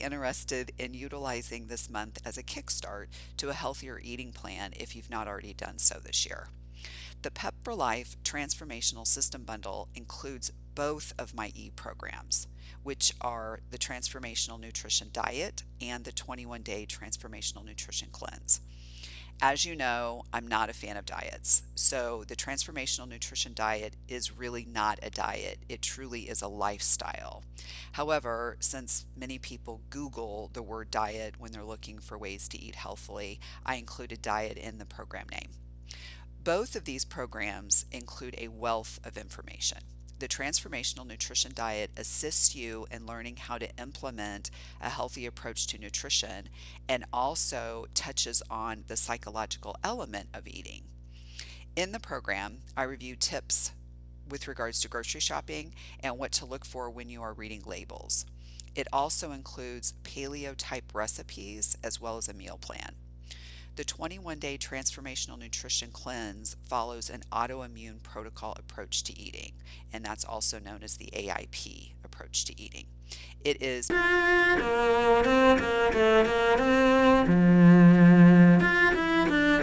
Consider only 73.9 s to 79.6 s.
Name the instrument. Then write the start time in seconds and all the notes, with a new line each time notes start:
cello
73.90 F4
74.60 A#3
75.24 C4
75.59 A#3
75.93 A3
76.25 A#3
76.58 C4
77.26 F3
78.60 F4
78.94 E4
79.29 D4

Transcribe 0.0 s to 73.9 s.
interested in utilizing this month as a kickstart to a healthier eating plan if you've not already done so this year. The PEP for Life Transformational System Bundle includes both of my e programs, which are the Transformational Nutrition Diet and the 21 Day Transformational Nutrition Cleanse. As you know, I'm not a fan of diets. So, the Transformational Nutrition Diet is really not a diet, it truly is a lifestyle. However, since many people Google the word diet when they're looking for ways to eat healthfully, I included diet in the program name. Both of these programs include a wealth of information the Transformational Nutrition Diet assists you in learning how to implement a healthy approach to nutrition and also touches on the psychological element of eating. In the program, I review tips with regards to grocery shopping and what to look for when you are reading labels. It also includes paleo type recipes as well as a meal plan. The 21 day transformational nutrition cleanse follows an autoimmune protocol approach to eating, and that's also known as the AIP approach to eating. It is